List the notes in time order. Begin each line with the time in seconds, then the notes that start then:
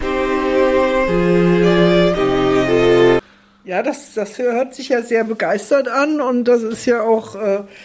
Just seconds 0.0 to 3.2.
0.00 C4 D#4 G4 C5
1.06 F3 F4 G#4
1.62 D5
2.14 C3 D#4 G4 D#5
2.67 F4 A4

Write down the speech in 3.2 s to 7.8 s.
Ja, das, das hört sich ja sehr begeistert an und das ist ja auch, äh,